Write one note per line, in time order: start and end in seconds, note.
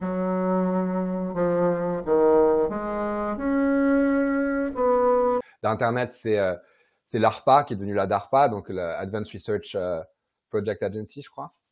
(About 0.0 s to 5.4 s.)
0.00 1.34 F#3
1.34 2.01 F3
2.05 2.69 D#3
2.69 3.36 G#3
3.36 4.71 C#4
4.74 5.41 B3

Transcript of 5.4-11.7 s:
d'Internet, c'est c'est l'ARPA, qui est devenue la DARPA, donc la Advanced Research Project Agency, je crois,